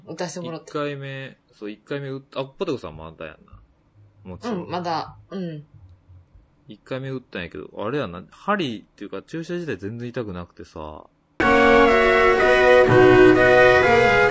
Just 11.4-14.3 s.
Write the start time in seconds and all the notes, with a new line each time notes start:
11.40 A#3 C#4 C#5 F#5
11.86 F#4 E5
12.38 B3 B4 D#5
12.87 B2 D#4 F#4 B4
13.34 B3 F#4 B4 D#5
13.82 A#3 G#4 F5
14.06 G#3